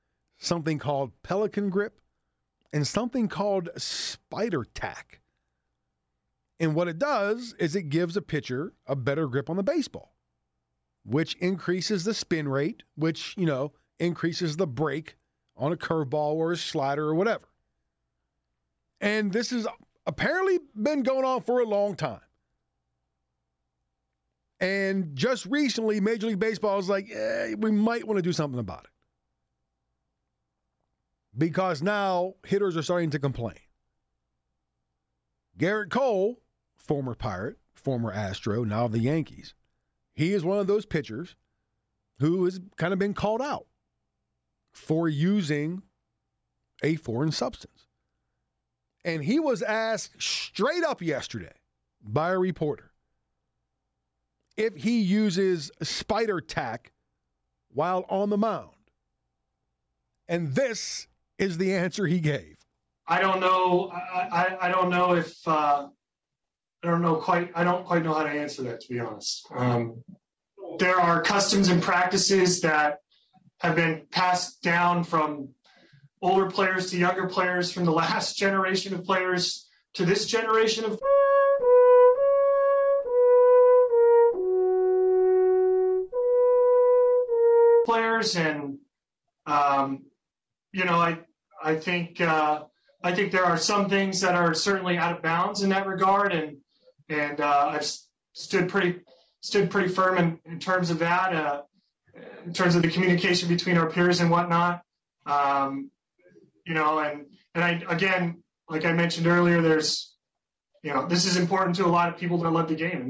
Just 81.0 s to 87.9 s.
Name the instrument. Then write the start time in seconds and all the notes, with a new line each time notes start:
horn
81.01 C#5
81.60 B4
82.15 C#5
83.05 B4
83.89 A#4
84.34 F#4
86.12 B4
87.28 A#4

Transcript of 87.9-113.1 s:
players, and um, you know, I I think uh, I think there are some things that are certainly out of bounds in that regard, and and uh, I've stood pretty stood pretty firm in, in terms of that, uh, in terms of the communication between our peers and whatnot. Um, you know, and and I again, like I mentioned earlier, there's you know, this is important to a lot of people that love the game, and